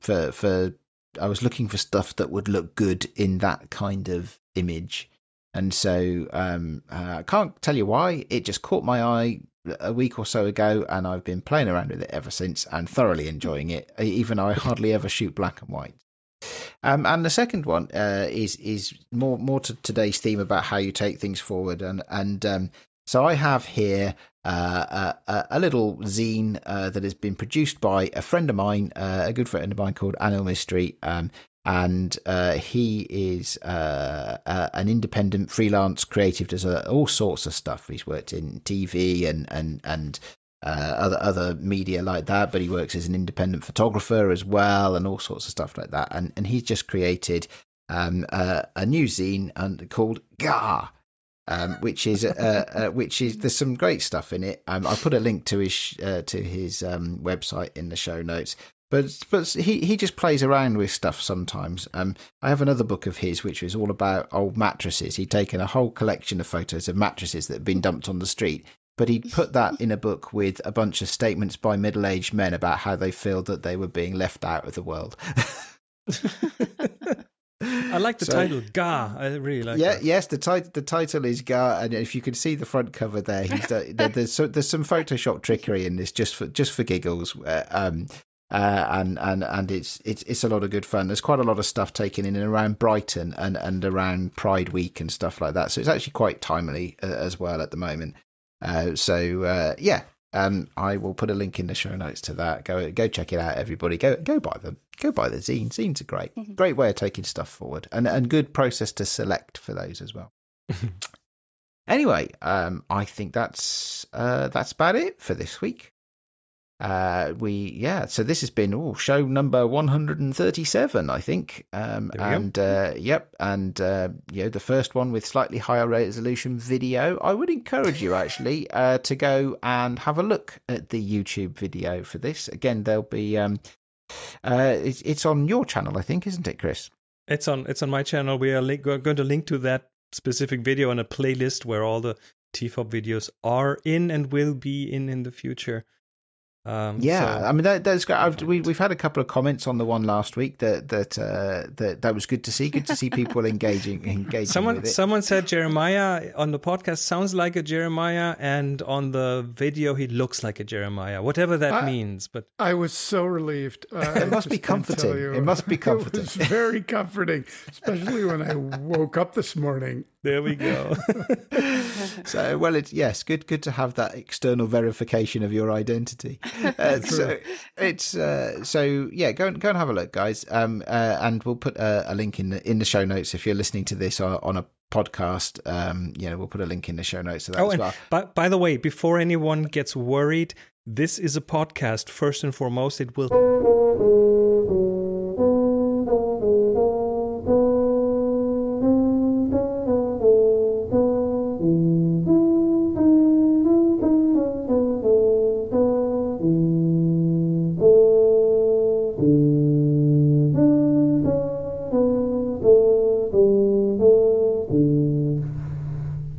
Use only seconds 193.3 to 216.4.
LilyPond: \new Staff \with { instrumentName = "tuba" } { \time 4/4 \tempo 4 = 87 b8 ais8 gis4 fis4 b4 | ais8 gis8 ais4 b2 | c'4 cis'8 b8 a4 b4 | e4 e'4 dis'4 e'8 dis'8 |
cis'8 b8 a4 b4 e4~ | e4 a2 d4~ | d4 d'4 cis'4 b4 | a4 g4 a4 d4 | }